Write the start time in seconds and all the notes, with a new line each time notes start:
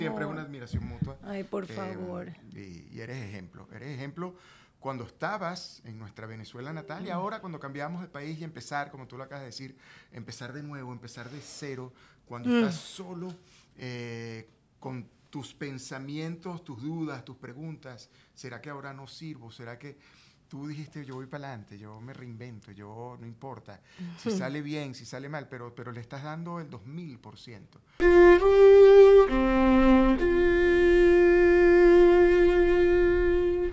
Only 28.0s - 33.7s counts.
28.00 F4
28.39 G4
29.28 C4
30.19 F4